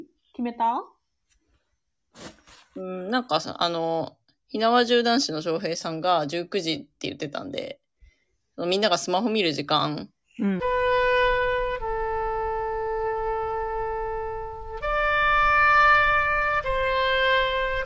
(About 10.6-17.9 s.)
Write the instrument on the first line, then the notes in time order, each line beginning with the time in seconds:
oboe
10.60 B4
11.80 A4
14.81 D5
16.64 C5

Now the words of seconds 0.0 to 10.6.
決めた？うん、なんかさ、あの、ひなわ銃男子の翔平さんが19時って言ってたんで、みんながスマホ見る時間うん。